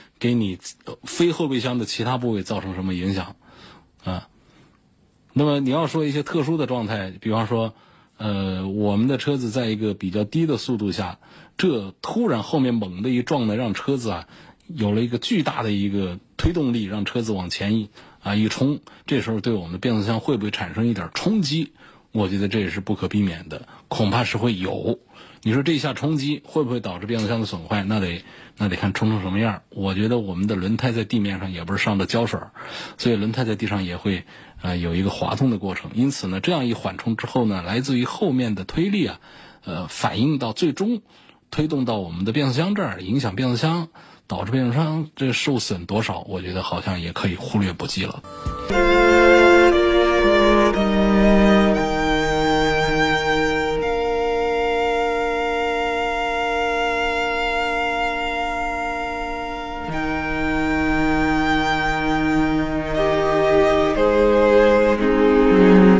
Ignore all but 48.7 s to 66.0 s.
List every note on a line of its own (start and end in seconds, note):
48.70 49.72 A3
48.70 50.75 F4
48.70 49.73 C5
48.70 49.71 F5
49.71 50.22 A#3
49.71 62.96 A#4
49.71 50.73 D5
50.22 50.73 G#3
50.73 51.76 G3
50.73 53.80 D#4
50.73 51.74 D#5
51.74 53.78 D#3
51.74 53.77 G5
53.78 59.88 A#3
53.78 59.88 D4
53.78 59.91 F5
59.88 63.95 D#3
59.88 64.97 D#4
59.88 62.94 G5
62.94 63.96 G4
62.94 63.95 D#5
63.95 65.48 G#3
63.95 64.98 G#4
63.95 64.97 C5
64.98 65.99 C4
64.98 66.00 D#4
64.98 66.00 G#4
65.50 66.00 F#3